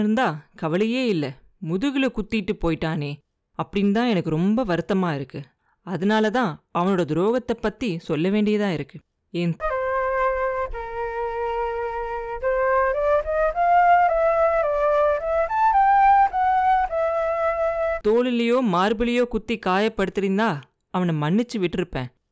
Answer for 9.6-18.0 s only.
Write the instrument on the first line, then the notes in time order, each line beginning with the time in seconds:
flute
9.60 D#5
9.70 C5
10.73 A#4
12.41 C5
12.93 D5
13.24 D#5
13.54 F5
14.08 E5
14.62 D5
15.19 E5
15.49 A5
15.72 G5
16.31 F#5
16.88 E5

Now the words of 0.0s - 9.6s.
இருந்தா கவலையே இல்லை முதுகில் குத்திட்டு போயிட்டானே அப்படின்னு தான் எனக்கு ரொம்ப வருத்தமாக இருக்குது அதனால தான் அவனோட துரோகத்தை பற்றி சொல்ல வேண்டியதாக இருக்குது என்